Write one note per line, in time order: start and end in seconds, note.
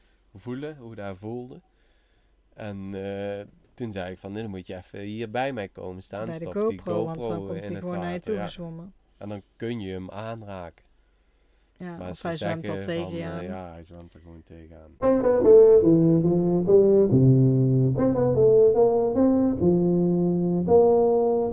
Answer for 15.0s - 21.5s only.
15.02 15.22 C4
15.22 15.43 B3
15.43 15.82 A3
15.82 16.23 E3
16.23 16.65 F3
16.67 17.09 G3
17.11 17.95 C3
17.97 18.14 C4
18.14 18.34 B3
18.34 18.74 A3
18.74 19.15 A#3
19.15 19.57 C4
19.61 20.65 F3
20.67 21.51 A#3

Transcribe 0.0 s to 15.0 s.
voelen, hoe dat voelde. En toen zei ik van, nee, dan moet je even hier bij mij komen staan, bij de stop die GoPro, want dan GoPro komt hij gewoon naar je toe Ja. gezwommen. En dan kun je hem aanraken. Ja, Maar of ze hij zwemt al tegen van, eh, aan. ja, hij zwemt er gewoon tegenaan.